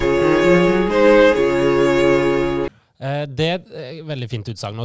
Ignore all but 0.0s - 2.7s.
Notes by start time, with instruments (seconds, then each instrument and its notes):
0.00 cello C#3, viola F4, violin G#4 C#5
0.21 cello D#3
0.44 cello F3
0.67 cello F#3
0.86 cello G#3, viola D#4, violin C5
1.34 cello C#3, viola F4, violin C#5